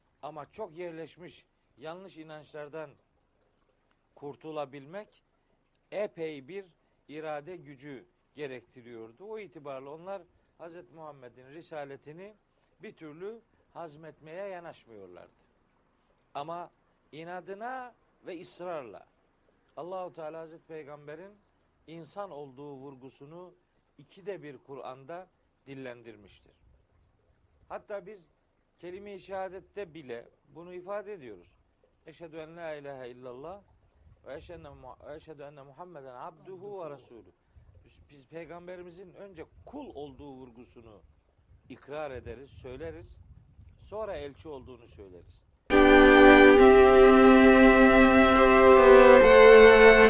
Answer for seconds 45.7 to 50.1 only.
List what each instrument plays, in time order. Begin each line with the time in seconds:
45.70 cello B3, viola D4, violin G4 G5
46.57 viola C4, cello C4, violin E5
48.35 viola G4, violin C5
48.76 cello B3
49.20 cello A3, viola A4, violin F#5